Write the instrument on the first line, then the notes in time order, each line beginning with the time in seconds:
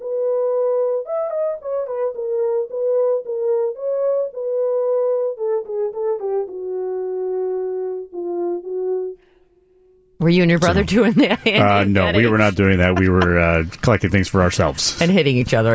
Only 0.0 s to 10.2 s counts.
horn
0.00 B4
1.05 E5
1.30 D#5
1.61 C#5
1.86 B4
2.15 A#4
2.70 B4
3.25 A#4
3.75 C#5
4.33 B4
5.37 A4
5.65 G#4
5.92 A4
6.19 G4
6.47 F#4
8.12 F4
8.63 F#4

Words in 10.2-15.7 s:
Were you and your brother doing that? Uh, no, At we age? were not doing that. We were uh, collecting things for ourselves. And hitting each other.